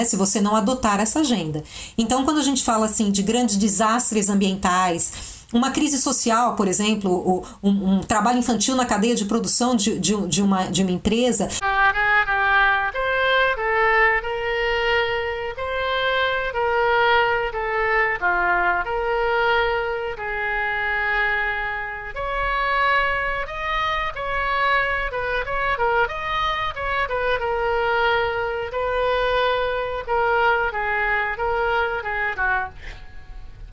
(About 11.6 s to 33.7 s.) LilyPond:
\new Staff \with { instrumentName = "oboe" } { \time 4/4 \tempo 4 = 91 g'8 gis'8 g'4 c''4 a'4 | ais'2 c''4. ais'8~ | ais'4 a'4 f'4 ais'4~ | ais'4 gis'2. |
cis''2 dis''4 cis''4~ | cis''8 b'8 cis''8 ais'8 dis''4 cis''8 b'8 | ais'2 b'2 | ais'4 gis'4 ais'4 gis'8 fis'8 | }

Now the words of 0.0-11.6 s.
Se você não adotar essa agenda. Então, quando a gente fala assim de grandes desastres ambientais, uma crise social, por exemplo, um, um, trabalho infantil na cadeia de produção de, de, de, uma, de uma empresa,